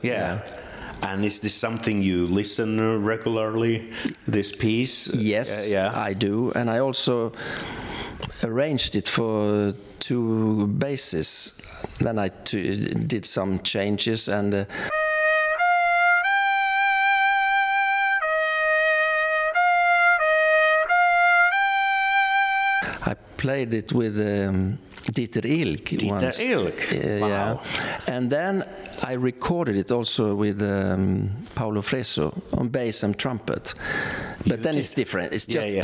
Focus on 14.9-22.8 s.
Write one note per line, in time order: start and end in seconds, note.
14.90 15.56 D#5
15.58 16.23 F5
16.23 18.21 G5
18.21 19.52 D#5
19.54 20.19 F5
20.19 20.85 D#5
20.88 21.51 F5
21.51 22.82 G5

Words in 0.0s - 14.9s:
yeah. And is this something you listen regularly? This piece? Yes, Uh, yeah. I do, and I also arranged it for two basses. Then I did some changes, and uh,